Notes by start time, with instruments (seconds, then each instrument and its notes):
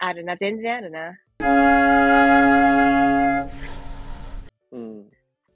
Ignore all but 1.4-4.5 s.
1.40 bassoon C#3, clarinet C#4, oboe G#4, flute F5